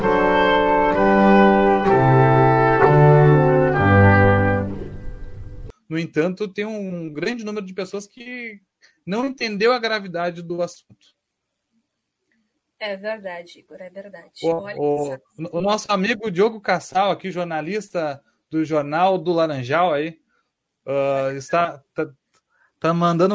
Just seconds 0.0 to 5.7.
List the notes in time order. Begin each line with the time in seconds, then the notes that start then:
0.00 F#3 D4 A4 C5
0.95 G3 G4 B4
1.87 C3 E4 A4
2.83 D3 D4 F#4
3.29 C4
3.71 G2 B3 D4 G4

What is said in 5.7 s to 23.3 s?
No entanto, tem um grande número de pessoas que não entendeu a gravidade do assunto. É verdade, Igor, é verdade. O, o, o, nosso amigo Diogo Cassal, aqui, jornalista do Jornal do Laranjal, aí, uh, está tá, tá, mandando